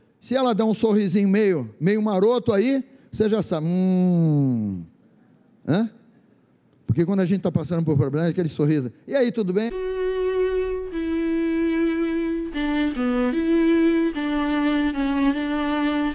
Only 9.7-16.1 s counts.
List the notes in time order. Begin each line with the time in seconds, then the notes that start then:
9.70 F#4
10.92 E4
12.54 D4
12.95 B3
13.32 E4
14.14 D4
14.93 C#4
15.34 D4